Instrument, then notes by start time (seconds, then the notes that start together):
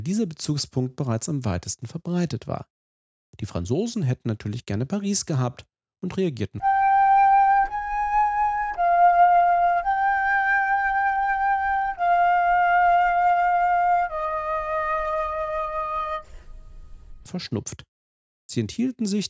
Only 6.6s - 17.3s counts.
flute
6.60 G5
7.68 G#5
8.76 F5
9.82 G5
11.96 F5
14.09 D#5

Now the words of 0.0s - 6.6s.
dieser Bezugspunkt bereits am weitesten verbreitet war. Die Franzosen hätten natürlich gerne Paris gehabt und reagierten